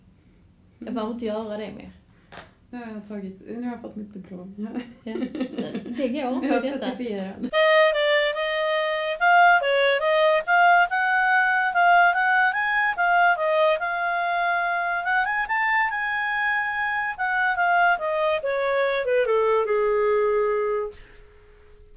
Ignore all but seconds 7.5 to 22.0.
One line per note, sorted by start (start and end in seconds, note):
7.52 7.93 D#5
7.93 8.34 D5
8.34 9.17 D#5
9.19 9.61 F5
9.61 9.99 C#5
9.99 10.41 D#5
10.46 10.88 F5
10.89 11.73 F#5
11.73 12.14 F5
12.14 12.52 F#5
12.52 12.94 G#5
12.96 13.36 F5
13.36 13.78 D#5
13.79 15.04 F5
15.04 15.25 F#5
15.25 15.46 G#5
15.47 15.89 A5
15.90 17.15 G#5
17.17 17.56 F#5
17.56 17.98 F5
17.98 18.40 D#5
18.43 19.05 C#5
19.05 19.26 B4
19.26 19.65 A4
19.65 20.91 G#4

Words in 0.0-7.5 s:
Jag behöver inte göra det mer. Nu har jag, tagit, nu har jag fått mitt diplom. Ja. Ja. Det går Jag inte är detta.